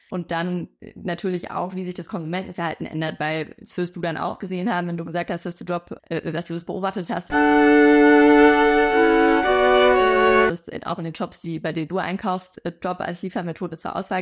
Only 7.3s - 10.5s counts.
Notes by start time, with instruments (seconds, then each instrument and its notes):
7.30 cello D4, clarinet D4, violin A4, trumpet F#5
8.90 cello C#4, clarinet E4
9.42 cello B3, clarinet F#4, violin D5
9.94 cello A3, violin C#5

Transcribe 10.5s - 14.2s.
dass auch in den Shops, die bei denen du einkaufst, Job als Liefermethode zur Auswahl